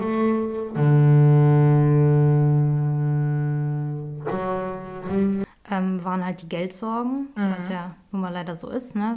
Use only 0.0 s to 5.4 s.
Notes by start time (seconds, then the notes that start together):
0.00 A3
0.76 D3
4.30 F#3
5.08 G3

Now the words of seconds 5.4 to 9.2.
ähm, waren halt die Geldsorgen, mhm. was ja nun mal leider so ist, ne?